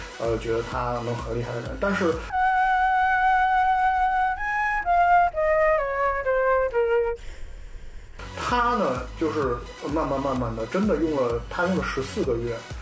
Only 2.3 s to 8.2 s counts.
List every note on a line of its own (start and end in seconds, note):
2.30 4.36 F#5
4.36 4.83 G#5
4.84 5.30 F5
5.33 5.77 D#5
5.77 6.24 C#5
6.24 6.70 C5
6.71 7.18 A#4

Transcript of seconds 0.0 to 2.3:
呃觉得他能很厉害的人。但是